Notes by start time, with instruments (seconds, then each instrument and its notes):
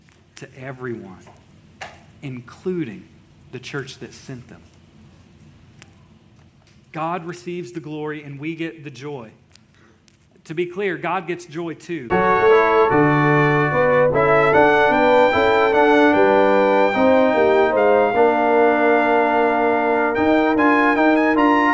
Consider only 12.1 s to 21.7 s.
12.10 tuba F#3, trombone F#4, horn A4, trumpet C#5
12.39 tuba A3
12.50 trombone E4
12.89 tuba D3, trombone F#4, trumpet D5
13.71 tuba B3, horn B4
14.11 tuba C#4, trombone E4, horn A4, trumpet E5
14.52 trombone D4, tuba D4, trumpet F#5
14.89 tuba B3, horn B4, trumpet G5
15.31 tuba C#4, trombone E4, horn A4
15.71 trombone D4, tuba D4, trumpet F#5
16.13 tuba G3, horn B4, trumpet G5
16.93 tuba C4, trombone D#4, horn C5
17.34 tuba A#3, horn G4
17.70 tuba G#3, horn C5, trumpet F5
18.13 tuba A#3, trombone D4, horn A#4
20.14 trombone D#4, tuba D#4, trumpet G5
20.56 tuba D4, trombone F4, trumpet G#5
20.95 trombone D#4, tuba D#4, trumpet G5
21.15 trumpet G#5
21.35 tuba D4, trombone F4, trumpet A#5